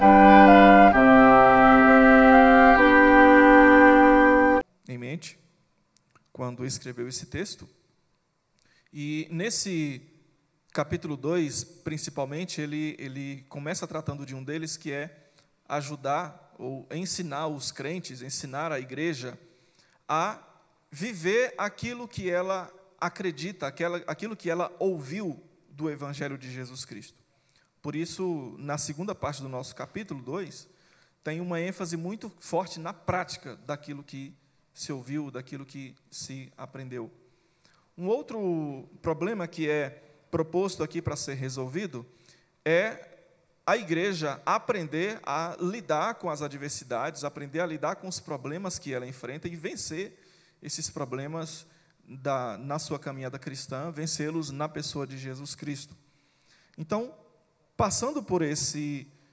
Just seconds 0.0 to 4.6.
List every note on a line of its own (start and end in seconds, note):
0.00 0.92 G3
0.00 0.92 D4
0.00 0.91 B4
0.00 0.46 G5
0.47 0.93 F5
0.91 1.85 C3
0.91 2.76 C4
0.91 4.60 G4
0.91 2.31 E5
1.85 2.75 C4
2.31 2.77 F5
2.75 4.60 B3
2.75 4.61 D4
2.75 4.61 G5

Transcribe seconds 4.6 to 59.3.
em mente quando escreveu esse texto. E nesse capítulo 2, principalmente, ele, ele começa tratando de um deles que é ajudar ou ensinar os crentes, ensinar a igreja a viver aquilo que ela acredita, aquilo que ela ouviu do Evangelho de Jesus Cristo. Por isso, na segunda parte do nosso capítulo 2, tem uma ênfase muito forte na prática daquilo que se ouviu, daquilo que se aprendeu. Um outro problema que é proposto aqui para ser resolvido é a igreja aprender a lidar com as adversidades, aprender a lidar com os problemas que ela enfrenta e vencer esses problemas da, na sua caminhada cristã, vencê-los na pessoa de Jesus Cristo. Então, passando por esse,